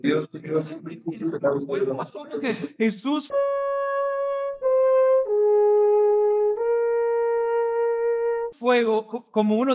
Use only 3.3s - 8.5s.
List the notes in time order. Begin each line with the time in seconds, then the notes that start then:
3.30 C#5
4.61 C5
5.26 G#4
6.56 A#4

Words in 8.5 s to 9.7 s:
fue como uno